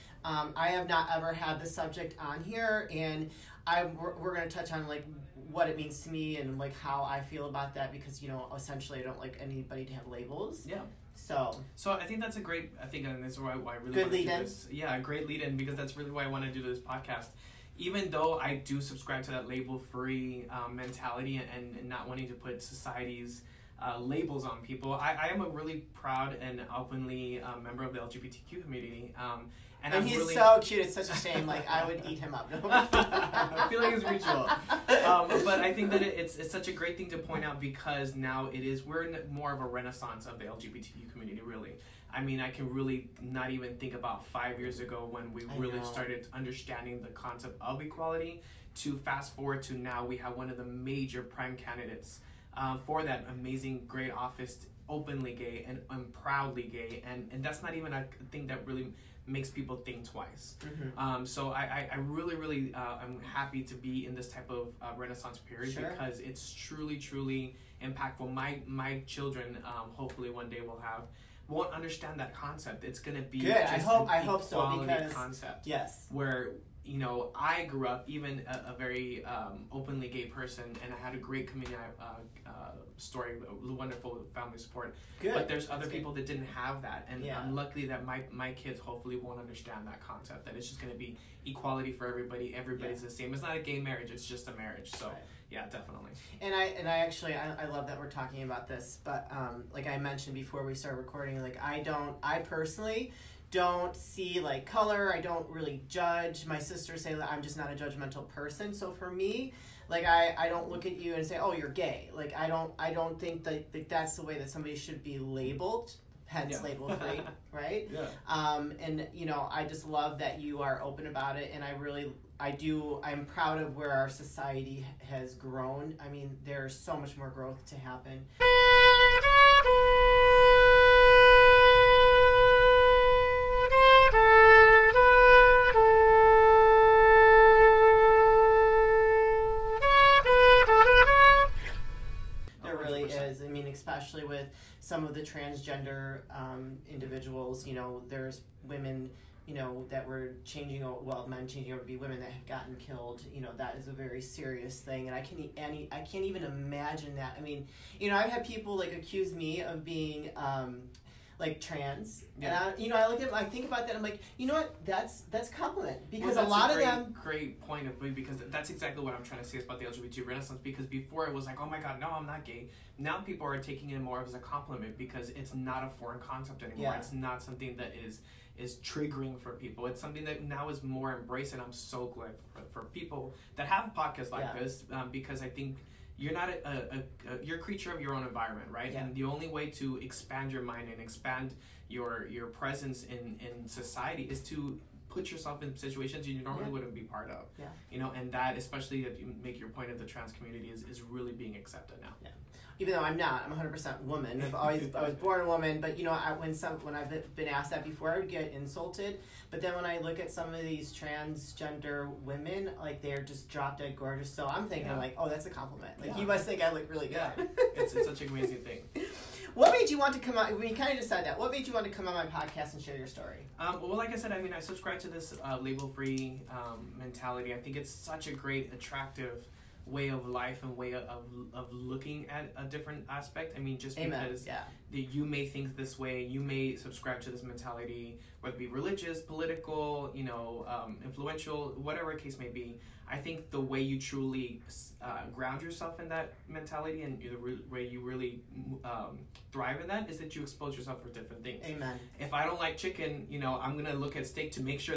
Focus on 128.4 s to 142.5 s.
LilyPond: \new Staff \with { instrumentName = "oboe" } { \time 4/4 \tempo 4 = 147 b'2 cis''4 b'4~ | b'1~ | b'1~ | b'4 c''4 a'2 |
b'2 a'2~ | a'1~ | a'1 | cis''4 b'4 a'8 b'8 cis''4 | }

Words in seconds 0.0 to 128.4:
Um, I have not ever had this subject on here, and I we're, we're going to touch on like what it means to me and like how I feel about that because you know essentially I don't like anybody to have labels. Yeah. So So I think that's a great. I think and this is why, why I really Good want do lead-in. this. Yeah, a great lead in because that's really why I want to do this podcast. Even though I do subscribe to that label free um, mentality and, and not wanting to put society's uh, labels on people, I, I am a really proud and openly uh, member of the LGBTQ community. Um, and, and, he's really, so cute. It's such a shame. Like I would eat him up. I'm feeling is mutual. Um, but I think that it, it's it's such a great thing to point out because now it is we're in more of a renaissance of the LGBTQ community. Really, I mean, I can really not even think about five years ago when we I really know. started understanding the concept of equality. To fast forward to now, we have one of the major prime candidates uh, for that amazing, great office, openly gay and, and proudly gay, and and that's not even a thing that really makes people think twice. Mhm. Um, so I, I, I really, really, uh, I'm happy to be in this type of uh, Renaissance period Sure. because it's truly, truly impactful. My my children, um, hopefully one day will have won't understand that concept. It's gonna be Good. I hope- I hope so, because- concept Yes. where you know I grew up even a, a very um, openly gay person and I had a great community uh, uh, story, wonderful family support. Good. But there's other That's good. people that didn't have that, and Yeah. I'm lucky that my my kids hopefully won't understand that concept. That it's just going to be equality for everybody. Everybody's the same. It's not a gay marriage. It's just a marriage. So Right. yeah, definitely. And I and I actually I, I love that we're talking about this, but um, like I mentioned before we start recording, like I don't I personally don't see like color. I don't really judge. My sisters say that I'm just not a judgmental person. So for me, like I, I don't look at you and say, oh, you're gay. Like I don't I don't think that, that that's the way that somebody should be labeled. Hence Yeah. label free, right? Yeah. um, and you know i just love that you are open about it and i really i do i'm proud of where our society has grown. I mean there's so much more growth to happen.